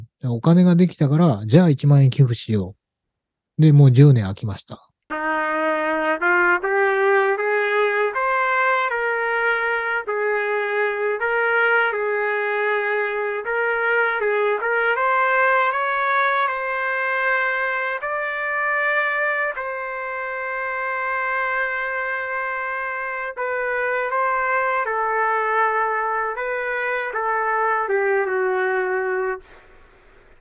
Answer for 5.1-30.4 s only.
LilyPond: \new Staff \with { instrumentName = "trumpet" } { \time 4/4 \tempo 4 = 79 dis'4. f'8 g'4 gis'4 | c''4 ais'4. gis'4. | ais'4 gis'2 ais'4 | gis'8 ais'8 c''4 cis''4 c''4~ |
c''4 d''2 c''4~ | c''1 | b'4 c''4 a'2 | b'4 a'4 g'8 fis'4. | }